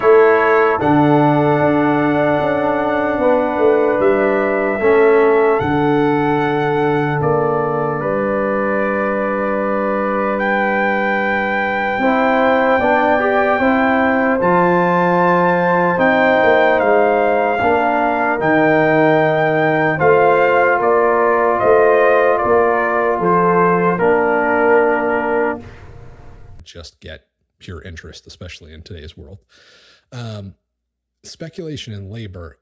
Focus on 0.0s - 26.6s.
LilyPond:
<<
  \new Staff \with { instrumentName = "trumpet" } { \time 4/4 \tempo 4 = 75 cis''4 fis''2.~ | fis''4 e''2 fis''4~ | fis''4 d''2.~ | d''4 g''2.~ |
g''2 a''2 | g''4 f''2 g''4~ | g''4 f''4 d''4 dis''4 | d''4 c''4 ais'2 | }
  \new Staff \with { instrumentName = "horn" } { \time 4/4 a'1 | b'2 a'2~ | a'2 b'2~ | b'2. c''4 |
d''4 c''2.~ | c''2 ais'2~ | ais'4 c''4 ais'4 c''4 | ais'4 a'4 ais'2 | }
  \new Staff \with { instrumentName = "trombone" } { \time 4/4 e'4 d'2.~ | d'2 cis'4 d'4~ | d'1~ | d'2. e'4 |
d'8 g'8 e'4 f'2 | dis'2 d'4 dis'4~ | dis'4 f'2.~ | f'2 d'2 | }
  \new Staff \with { instrumentName = "tuba" } { \time 4/4 a4 d4 d'4 cis'4 | b8 a8 g4 a4 d4~ | d4 ais4 g2~ | g2. c'4 |
b4 c'4 f2 | c'8 ais8 gis4 ais4 dis4~ | dis4 a4 ais4 a4 | ais4 f4 ais2 | }
>>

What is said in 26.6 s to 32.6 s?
just get pure interest, especially in today's world. Um, speculation and labor.